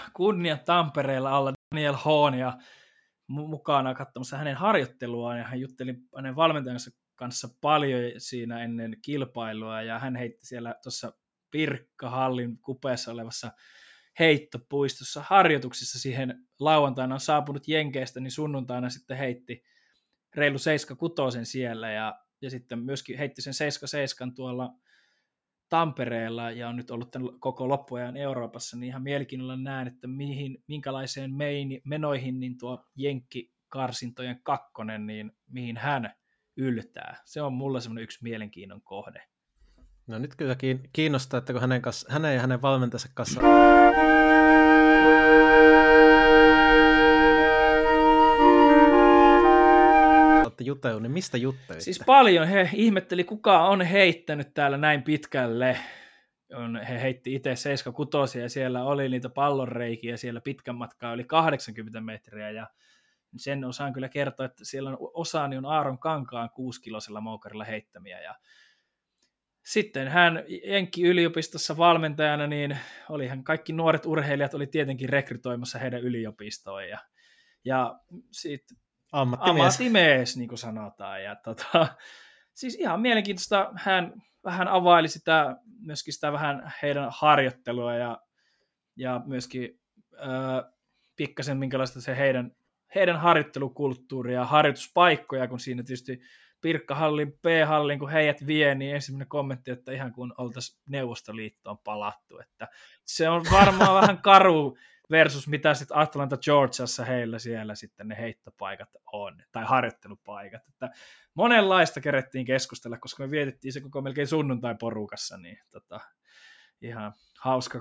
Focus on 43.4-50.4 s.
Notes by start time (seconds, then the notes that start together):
43.40 D4 F4 A#4 F5
43.91 D#4 G5
45.00 D#3
47.35 D#4
47.84 A#5
48.37 D4 F4
48.65 D#4
48.89 F4 G#5
49.40 D#4 G5
49.96 D#4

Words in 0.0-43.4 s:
kunnian Tampereella alla Daniel Hoon ja mukana katsomassa hänen harjoitteluaan ja hän jutteli hänen valmentajansa kanssa paljon siinä ennen kilpailua ja hän heitti siellä tuossa Pirkkahallin kupeessa olevassa heittopuistossa harjoituksissa siihen lauantaina on saapunut Jenkeistä, niin sunnuntaina sitten heitti reilu 76 siellä ja, ja sitten myöskin heitti sen 77 tuolla Tampereella ja on nyt ollut tämän koko loppuajan Euroopassa, niin ihan mielenkiinnolla näen, että mihin, minkälaiseen meini, menoihin niin tuo Jenkki karsintojen kakkonen, niin mihin hän yltää. Se on mulle semmoinen yksi mielenkiinnon kohde. No nyt kyllä kiinnostaa, että kun hänen, kanssa, hänen ja hänen valmentajansa kanssa